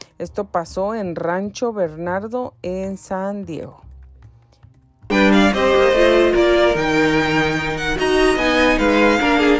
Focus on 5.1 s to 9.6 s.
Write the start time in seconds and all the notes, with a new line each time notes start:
5.10 G3 D4 B4 G5
5.32 D5 F5
5.53 C4 G4 C5 D#5
5.75 A#3
5.92 A3 F4
6.32 A#3 A#4 D5
6.74 D#3 D#4 G5
7.77 F#5
7.95 D#4 F#4 D#5 A#5
8.36 B3 D#4 G#5
8.77 G#3 B4 F5
9.19 A#3 D4 A#4
9.39 G#4